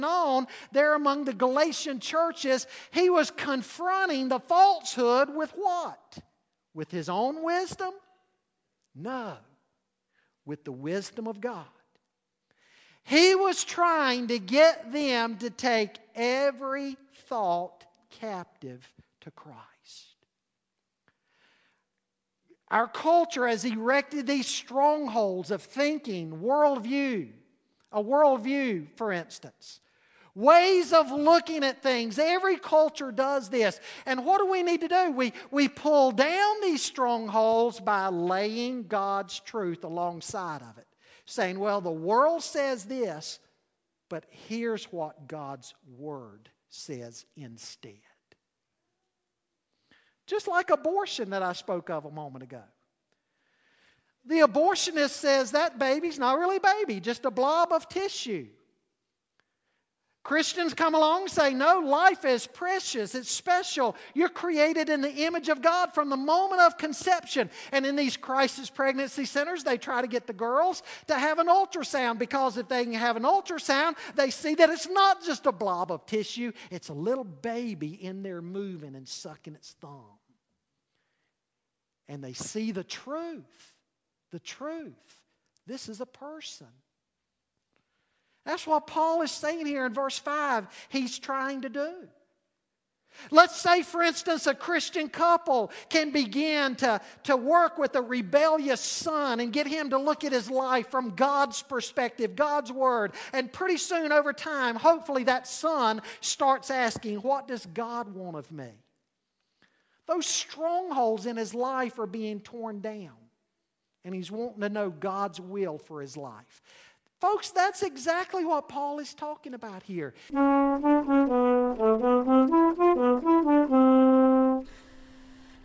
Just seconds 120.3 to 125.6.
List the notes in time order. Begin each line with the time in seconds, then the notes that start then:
120.30 C#4
120.79 D4
121.04 C#4
121.27 B3
121.76 A3
122.00 B3
122.25 C4
122.48 E4
122.75 F4
122.95 B3
123.22 E4
123.43 D4
123.68 C4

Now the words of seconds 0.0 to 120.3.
on there among the Galatian churches. He was confronting the falsehood with what? With his own wisdom? No, with the wisdom of God. He was trying to get them to take every thought captive to Christ. Our culture has erected these strongholds of thinking, worldview, a worldview, for instance. Ways of looking at things. Every culture does this. And what do we need to do? We, we pull down these strongholds by laying God's truth alongside of it. Saying, well, the world says this, but here's what God's Word says instead. Just like abortion that I spoke of a moment ago. The abortionist says that baby's not really a baby, just a blob of tissue. Christians come along and say, No, life is precious, it's special. You're created in the image of God from the moment of conception. And in these crisis pregnancy centers, they try to get the girls to have an ultrasound because if they can have an ultrasound, they see that it's not just a blob of tissue, it's a little baby in there moving and sucking its thumb and they see the truth. The truth. This is a person. That's what Paul is saying here in verse 5 he's trying to do. Let's say, for instance, a Christian couple can begin to, to work with a rebellious son and get him to look at his life from God's perspective, God's word. And pretty soon, over time, hopefully, that son starts asking, What does God want of me? Those strongholds in his life are being torn down. And he's wanting to know God's will for his life. Folks, that's exactly what Paul is talking about here.